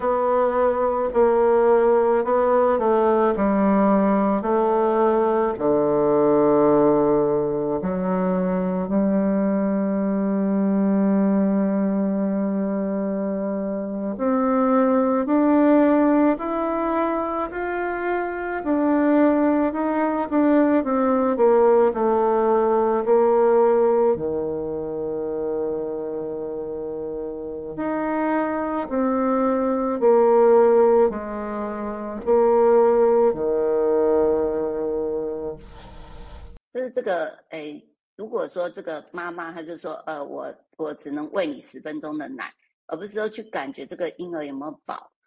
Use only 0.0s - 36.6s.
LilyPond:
\new Staff \with { instrumentName = "bassoon" } { \time 4/4 \tempo 4 = 54 b4 ais4 b8 a8 g4 | a4 d2 fis4 | g1~ | g8. c'4 d'4 e'4 f'16~ |
f'8. d'4 dis'8 d'8 c'8 ais8 a16~ | a8. ais4 dis2~ dis16~ | dis4 dis'4 c'4 ais4 | gis4 ais4 dis2 | }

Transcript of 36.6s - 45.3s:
就是这个，诶，如果说这个妈妈，她就说，呃，我我只能喂你十分钟的奶，而不是说去感觉这个婴儿有没有饱。